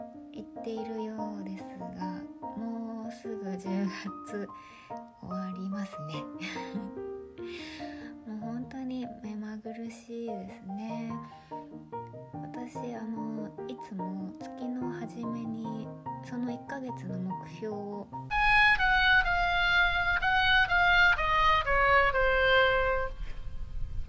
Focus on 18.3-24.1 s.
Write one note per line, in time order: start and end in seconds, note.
18.30 18.78 G#5
18.78 19.24 F#5
19.24 20.20 F5
20.21 20.68 F#5
20.68 21.16 F5
21.16 21.64 D#5
21.65 22.12 C#5
22.12 23.08 C5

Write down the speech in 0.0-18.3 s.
行っているようですが もうすぐ10 月終わりますね。もう本当に目まぐるしいですね。私あのいつも月の初めに その1ヶ月の目標を